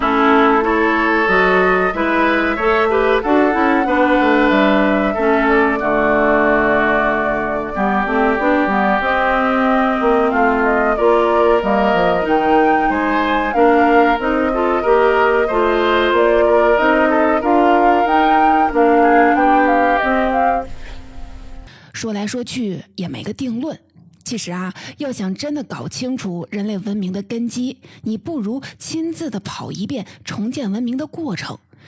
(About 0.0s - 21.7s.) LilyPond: <<
  \new Staff \with { instrumentName = "flute" } { \time 4/4 \tempo 4 = 93 a'4 cis''4 dis''4 e''4~ | e''4 fis''2 e''4~ | e''8 d''2.~ d''8~ | d''2 dis''2 |
f''8 dis''8 d''4 dis''4 g''4 | gis''4 f''4 dis''2~ | dis''4 d''4 dis''4 f''4 | g''4 f''4 g''8 f''8 dis''8 f''8 | }
  \new Staff \with { instrumentName = "oboe" } { \time 4/4 e'4 a'2 b'4 | cis''8 b'8 a'4 b'2 | a'4 fis'2. | g'1 |
f'4 ais'2. | c''4 ais'4. a'8 ais'4 | c''4. ais'4 a'8 ais'4~ | ais'4. gis'8 g'2 | }
  \new Staff \with { instrumentName = "clarinet" } { \time 4/4 cis'4 e'4 fis'4 e'4 | a'8 g'8 fis'8 e'8 d'2 | cis'4 a2. | b8 c'8 d'8 b8 c'2~ |
c'4 f'4 ais4 dis'4~ | dis'4 d'4 dis'8 f'8 g'4 | f'2 dis'4 f'4 | dis'4 d'2 c'4 | }
  \new Staff \with { instrumentName = "bassoon" } { \time 4/4 a2 fis4 gis4 | a4 d'8 cis'8 b8 a8 g4 | a4 d2. | g8 a8 b8 g8 c'4. ais8 |
a4 ais4 g8 f8 dis4 | gis4 ais4 c'4 ais4 | a4 ais4 c'4 d'4 | dis'4 ais4 b4 c'4 | }
>>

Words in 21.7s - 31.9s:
说来说去也没个定论。其实啊，要想真的搞清楚人类文明的根基，你不如亲自的跑一遍重建文明的过程。